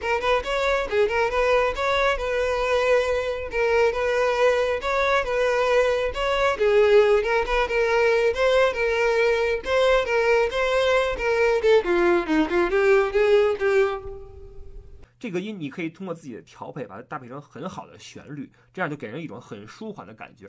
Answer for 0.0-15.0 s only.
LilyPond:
\new Staff \with { instrumentName = "violin" } { \time 4/4 \tempo 4 = 137 ais'8 b'8 cis''4 gis'8 ais'8 b'4 | cis''4 b'2. | ais'4 b'2 cis''4 | b'2 cis''4 gis'4~ |
gis'8 ais'8 b'8 ais'4. c''4 | ais'2 c''4 ais'4 | c''4. ais'4 a'8 f'4 | dis'8 f'8 g'4 gis'4 g'4 | }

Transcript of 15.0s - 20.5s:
这个音你可以通过自己的调配，把它搭配成很好的旋律，这样就给人一种很舒缓的感觉。